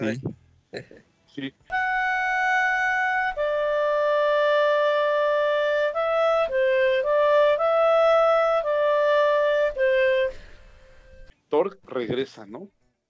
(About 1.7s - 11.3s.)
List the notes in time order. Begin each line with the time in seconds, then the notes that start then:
1.70 F#5
3.35 D5
5.93 E5
6.49 C5
7.03 D5
7.57 E5
8.63 D5
9.75 C5